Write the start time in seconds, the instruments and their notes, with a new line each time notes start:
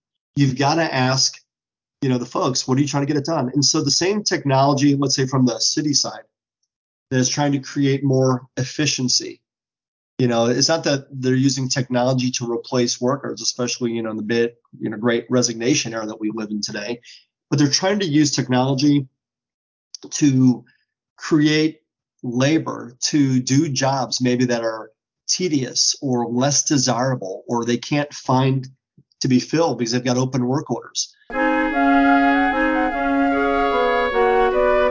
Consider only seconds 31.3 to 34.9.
31.30 bassoon C4, clarinet D#4, oboe G#4, flute G#5
31.70 bassoon C#4, clarinet C#4, flute F5
32.32 flute F#5
32.50 bassoon C4, clarinet D#4, flute G#5
32.73 flute F#5
32.89 clarinet C#4, bassoon C#4, flute F5
33.31 clarinet G#4, oboe C#5
33.70 bassoon B3
34.11 bassoon A#3, clarinet F#4, flute F#5
34.51 bassoon B3, oboe B4, flute D5